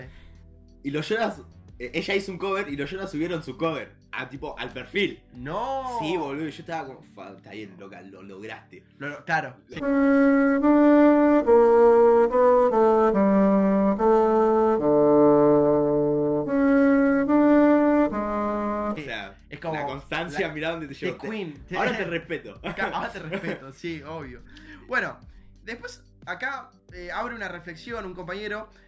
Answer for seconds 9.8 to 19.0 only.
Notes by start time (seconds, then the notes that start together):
9.80 C#4
10.60 D4
11.45 A#3
12.29 B3
12.70 A3
13.12 G3
13.97 A3
14.78 D3
16.45 C#4
17.26 D4
18.11 G#3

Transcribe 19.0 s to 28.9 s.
O sea, es como la constancia, la- mirá dónde te. Te- Queen. Ahora te respeto. Ahora te respeto, sí, obvio. Bueno, después acá eh, abre una reflexión un compañero